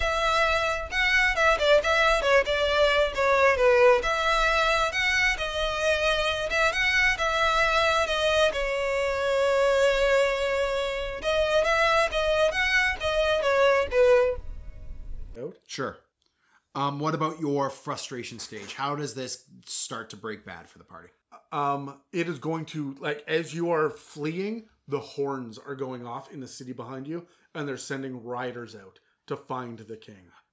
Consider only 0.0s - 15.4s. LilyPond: \new Staff \with { instrumentName = "violin" } { \time 4/4 \tempo 4 = 134 e''2 fis''4 e''8 d''8 | e''4 cis''8 d''4. cis''4 | b'4 e''2 fis''4 | dis''2~ dis''8 e''8 fis''4 |
e''2 dis''4 cis''4~ | cis''1~ | cis''4 dis''4 e''4 dis''4 | fis''4 dis''4 cis''4 b'4 | }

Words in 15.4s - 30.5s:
out. Sure. Um what about your frustration stage? How does this start to break bad for the party? um it is going to like as you are fleeing the horns are going off in the city behind you and they're sending riders out to find the king